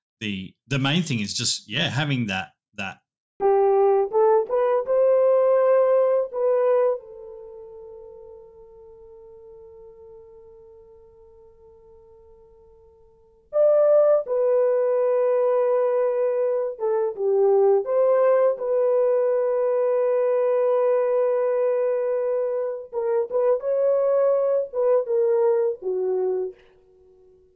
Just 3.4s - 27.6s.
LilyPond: \new Staff \with { instrumentName = "horn" } { \time 4/4 \tempo 4 = 83 g'4 a'8 b'8 c''2 | b'4 a'2.~ | a'1~ | a'2 d''4 b'4~ |
b'2~ b'8 a'8 g'4 | c''4 b'2.~ | b'2. ais'8 b'8 | cis''4. b'8 ais'4 fis'4 | }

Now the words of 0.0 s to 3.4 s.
the the main thing is just yeah having that that